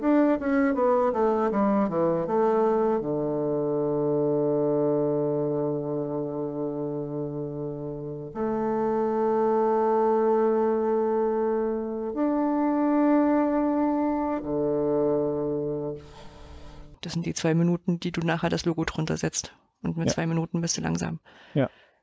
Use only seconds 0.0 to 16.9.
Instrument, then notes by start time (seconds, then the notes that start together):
bassoon
0.00 D4
0.39 C#4
0.74 B3
1.12 A3
1.51 G3
1.88 E3
2.26 A3
3.00 D3
8.34 A3
12.13 D4
14.43 D3